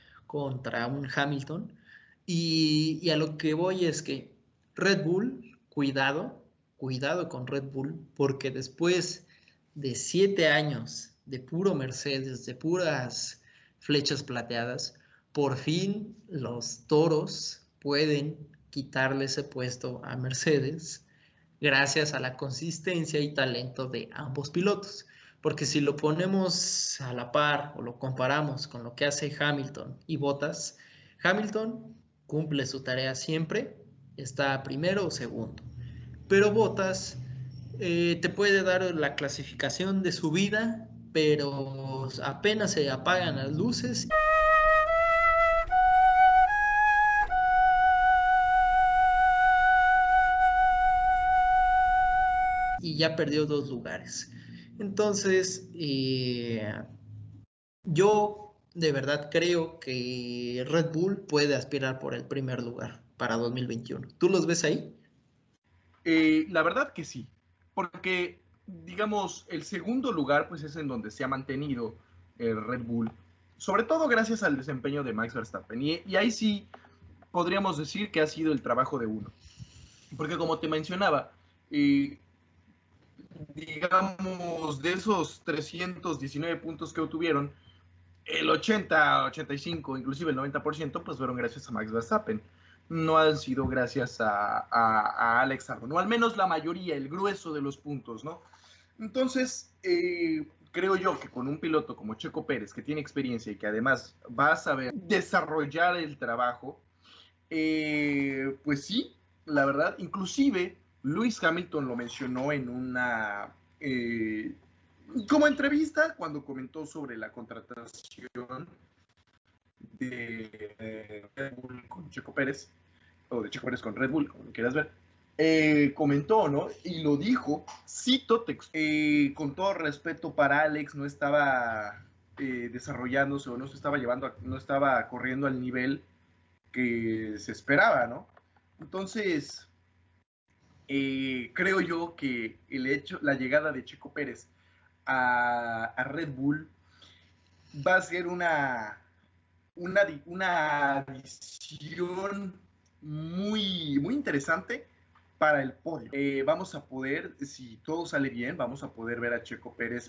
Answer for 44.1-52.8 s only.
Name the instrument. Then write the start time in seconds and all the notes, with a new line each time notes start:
flute
44.10 D#5
44.85 E5
45.69 F#5
46.46 G#5
47.29 F#5